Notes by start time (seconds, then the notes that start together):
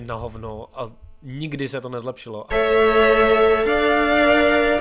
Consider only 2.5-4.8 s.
2.50 A3 A4 C#5 E5
3.65 D4 D5 F5
4.21 A#4